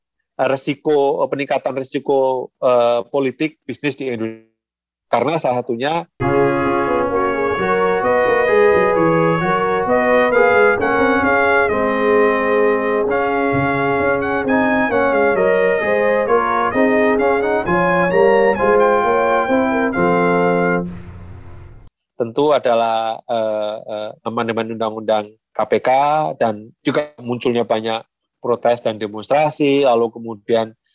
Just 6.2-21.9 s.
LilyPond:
<<
  \new Staff \with { instrumentName = "trumpet" } { \time 4/4 \tempo 4 = 131 gis'2 cis''2 | dis''2 cis''2 | dis''4 f''4 fis''4 f''4 | dis''2. f''4~ |
f''4. fis''8 gis''4 fis''8 f''8 | dis''2 cis''4 dis''4 | f''8 fis''8 gis''4 ais''4 gis''8 g''8~ | g''2 f''2 | }
  \new Staff \with { instrumentName = "horn" } { \time 4/4 f'2 fis'8 gis'8 ais'4 | b'2. ais'4 | b'2 ais'4 gis'4~ | gis'1~ |
gis'2. cis''4~ | cis''4 c''4 ais'4 gis'4~ | gis'4 cis''2 c''4 | cis''4 c''8 ais'8 a'2 | }
  \new Staff \with { instrumentName = "trombone" } { \time 4/4 cis'2. fis'4~ | fis'4 gis'2 fis'4~ | fis'4 gis'4 cis'2 | c'2. cis'4~ |
cis'2 dis'4 cis'4 | ais'4 gis'4 f'4 dis'4 | cis'8 dis'8 f'4 ais4 f'4~ | f'4 e'4 c'2 | }
  \new Staff \with { instrumentName = "tuba" } { \time 4/4 cis4 cis'8 b8 ais4 fis4 | b8 ais8 gis8 fis8 e4 fis4 | b4 ais8 gis8 ais8 c'8 cis'4 | gis2. cis'4 |
cis4 cis'4 c'4 ais8 gis8 | fis4 gis4 ais4 c'4 | cis'4 f4 g4 gis4 | ais4 c'4 f2 | }
>>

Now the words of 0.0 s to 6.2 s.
resiko peningkatan resiko uh, politik bisnis di Indonesia karena salah satunya